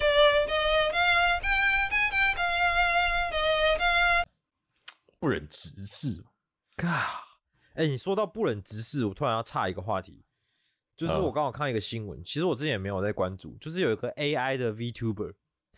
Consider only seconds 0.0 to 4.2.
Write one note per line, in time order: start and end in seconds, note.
0.00 0.47 D5
0.47 0.92 D#5
0.92 1.39 F5
1.42 1.90 G5
1.90 2.11 G#5
2.11 2.34 G5
2.36 3.31 F5
3.31 3.78 D#5
3.78 4.24 F5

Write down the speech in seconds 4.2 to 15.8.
不忍直视。嘎。哎、你说到不忍直视，我突然要岔一个话题，就是嗯我刚好看一个新闻，其实我之前也没有在关注，就是有一个 AI 的 VTuber，